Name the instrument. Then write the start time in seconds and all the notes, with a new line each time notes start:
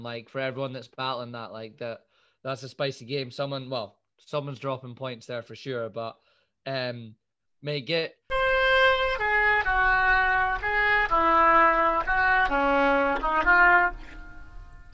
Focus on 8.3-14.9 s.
oboe
8.30 C5
9.18 G#4
9.64 F#4
10.61 G#4
11.09 E4
12.06 F#4
12.49 C#4
13.22 D#4
13.44 F4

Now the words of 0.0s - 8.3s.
Like for everyone that's battling that, like that. That's a spicy game. Someone, well, someone's dropping points there for sure, but um, may get